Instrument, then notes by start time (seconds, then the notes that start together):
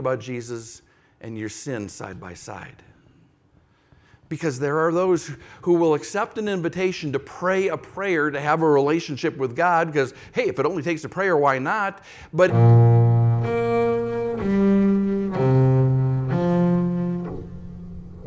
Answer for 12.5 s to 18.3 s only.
double bass
12.50 A#2
13.44 A#3
14.40 G3
15.35 C3
16.31 F3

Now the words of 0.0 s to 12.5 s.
about Jesus and your sin side by side? Because there are those who will accept an invitation to pray a prayer to have a relationship with God, because, hey, if it only takes a prayer, why not? But